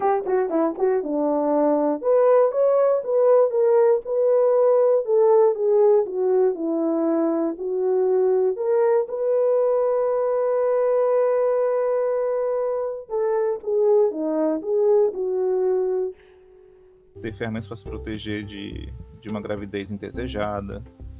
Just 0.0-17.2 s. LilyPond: \new Staff \with { instrumentName = "horn" } { \time 4/4 \tempo 4 = 119 g'8 fis'8 e'8 fis'8 d'2 | b'4 cis''4 b'4 ais'4 | b'2 a'4 gis'4 | fis'4 e'2 fis'4~ |
fis'4 ais'4 b'2~ | b'1~ | b'2 a'4 gis'4 | dis'4 gis'4 fis'2 | }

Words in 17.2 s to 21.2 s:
ter ferramentas para se proteger de, de uma gravidez indesejada.